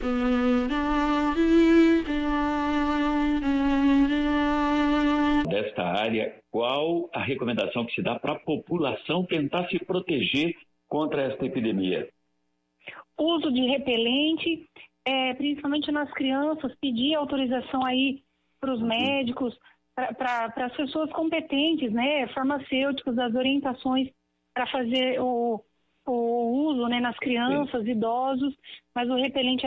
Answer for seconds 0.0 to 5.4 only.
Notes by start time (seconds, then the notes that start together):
0.02 B3
0.69 D4
1.35 E4
2.07 D4
3.42 C#4
4.08 D4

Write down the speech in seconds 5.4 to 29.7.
desta área, qual a recomendação que se dá para a população tentar se proteger contra esta epidemia? Uso de repelente, é, principalmente nas crianças, pedir autorização aí para os uhum. médicos, para as pessoas competentes, né, farmacêuticos, as orientações para fazer o, o uso né, nas crianças, Sim. idosos, mas o repelente